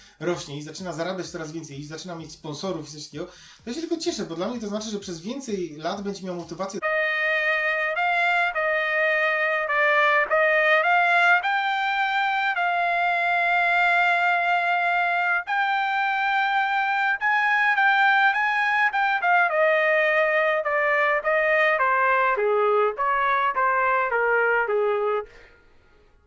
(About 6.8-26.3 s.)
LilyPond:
\new Staff \with { instrumentName = "trumpet" } { \time 4/4 \tempo 4 = 104 dis''2 f''4 dis''4~ | dis''4 d''4 dis''4 f''4 | g''2 f''2~ | f''2. g''4~ |
g''2 gis''4 g''4 | gis''4 g''8 f''8 dis''2 | d''4 dis''4 c''4 gis'4 | cis''4 c''4 ais'4 gis'4 | }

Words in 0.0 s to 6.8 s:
rośnie i zaczyna zarabiać coraz więcej i zaczyna mieć sponsorów i coś takiego, to ja się tylko cieszę, bo dla mnie to znaczy, że przez więcej lat będzie miał motywację